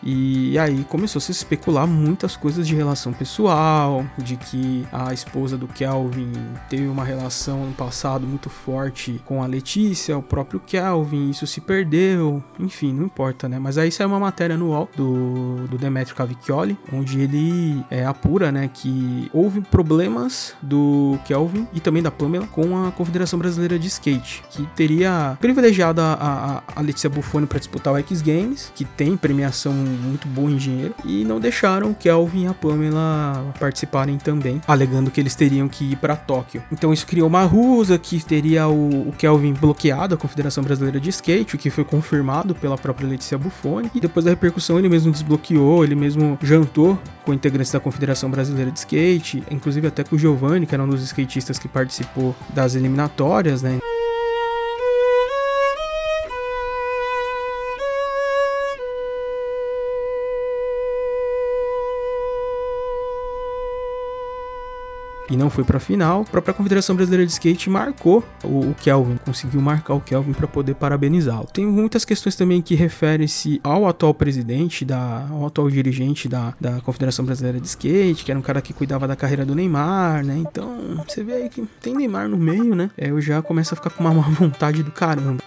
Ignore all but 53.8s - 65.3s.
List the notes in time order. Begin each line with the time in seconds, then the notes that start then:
53.80 A#4
54.79 B4
55.29 C#5
55.76 D#5
56.29 B4
57.78 C#5
58.78 B4